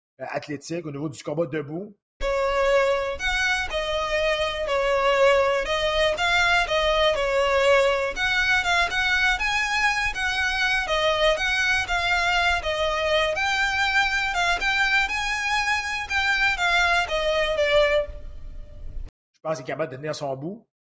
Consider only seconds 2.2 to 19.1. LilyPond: \new Staff \with { instrumentName = "violin" } { \time 4/4 \tempo 4 = 121 cis''2 fis''4 dis''4~ | dis''4 cis''2 dis''4 | f''4 dis''4 cis''2 | fis''4 f''8 fis''4 gis''4. |
fis''4. dis''4 fis''4 f''8~ | f''4 dis''4. g''4.~ | g''8 f''8 g''4 gis''2 | g''4 f''4 dis''4 d''4 | }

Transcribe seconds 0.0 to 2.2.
euh, athlétiques, au niveau du combat debout,